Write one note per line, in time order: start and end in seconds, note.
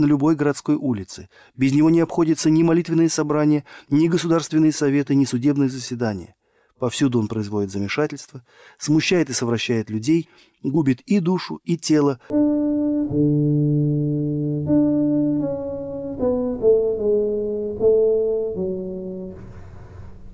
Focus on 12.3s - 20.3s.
12.30 13.08 D4
13.10 14.66 D3
14.66 15.39 D4
15.39 16.17 C#4
16.19 16.58 B3
16.61 16.98 A3
16.98 17.75 G#3
17.79 18.55 A3
18.55 19.33 F#3